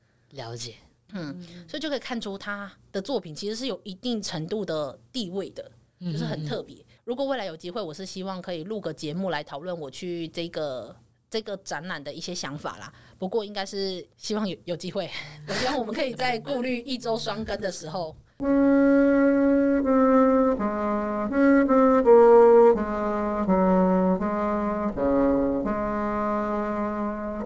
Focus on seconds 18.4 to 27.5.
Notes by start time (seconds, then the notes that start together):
18.40 C#4
19.83 C4
20.58 G#3
21.29 C#4
21.67 C4
22.03 A#3
22.74 G#3
23.46 F#3
24.19 G#3
24.95 C#3
25.64 G#3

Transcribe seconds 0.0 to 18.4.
了解，嗯，所以就可以看出他的作品其实是有一定程度的地位的。就是很特别，如果未来有机会，我是希望可以录个节目来讨论我去这个这个展览的一些想法啦。不过应该是希望有有机会，我希望我们可以在顾虑一周双更的时候，